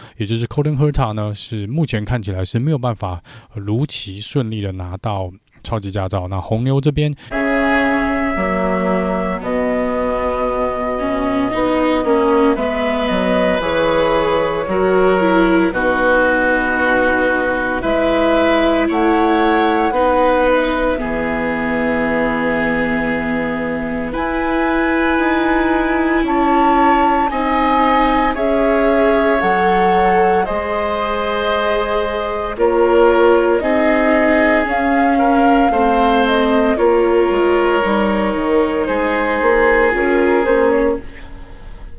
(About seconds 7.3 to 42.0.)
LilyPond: <<
  \new Staff \with { instrumentName = "flute" } { \time 4/4 \tempo 4 = 57 e''2 dis''2~ | dis''4 e''8 dis''8 cis''2 | b'2 e''4 fis''4~ | fis''8 e''2.~ e''8 |
gis''2 a''4 gis''4 | e''4 fis''4 dis''2 | cis''4 dis''4 f''4. dis''8 | cis''2 c''4 ais'8 c''16 cis''16 | }
  \new Staff \with { instrumentName = "oboe" } { \time 4/4 gis'4 fis'2.~ | fis'4 b'2 ais'4 | fis'2 b'4 cis''4 | b'4 gis'2. |
b'2 cis''4 dis''4 | cis''2 c''2 | ais'4 gis'4. ais'8 c''4 | ais'2 gis'2 | }
  \new Staff \with { instrumentName = "viola" } { \time 4/4 cis'4 ais4 b4. cis'8 | dis'8 cis'8 b4 gis'4 fis'8 e'8 | dis'2 e'2 | dis'4 b2. |
e'2. dis'4 | gis'4 a'4 gis'2 | f'4 dis'4 cis'4 c'4 | f'4 dis'2 f'8 cis'8 | }
  \new Staff \with { instrumentName = "bassoon" } { \time 4/4 cis4 fis4 b,2 | b8 ais8 gis8 fis8 e4 fis4 | b,2 gis4 a4 | b4 e2. |
e'4 dis'4 cis'4 c'4 | cis'4 fis4 gis2 | ais4 c'4 cis'4 a4 | ais8 gis8 g8 dis8 gis8 ais8 cis'8 ais8 | }
>>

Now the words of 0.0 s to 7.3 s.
也就是 Colton Herta 呢是目前看起来是没有办法 如期顺利的拿到超级驾照。那红牛这边